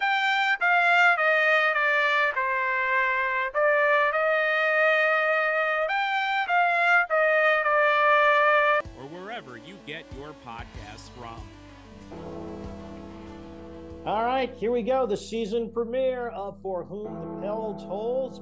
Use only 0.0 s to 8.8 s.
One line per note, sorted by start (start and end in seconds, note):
0.00 0.59 G5
0.60 1.17 F5
1.17 1.74 D#5
1.74 2.33 D5
2.35 3.53 C5
3.53 4.12 D5
4.12 5.88 D#5
5.88 6.47 G5
6.47 7.06 F5
7.09 7.63 D#5
7.63 8.80 D5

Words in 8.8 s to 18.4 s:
or wherever you get your podcasts from. All right, here we go. The season premiere of For Whom the Bell Tolls.